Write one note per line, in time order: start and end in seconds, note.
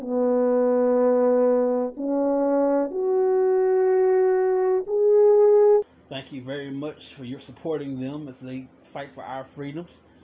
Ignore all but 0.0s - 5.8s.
0.00 1.94 B3
1.97 2.90 C#4
2.90 4.84 F#4
4.87 5.82 G#4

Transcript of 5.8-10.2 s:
Thank you very much for your supporting them as they fight for our freedoms.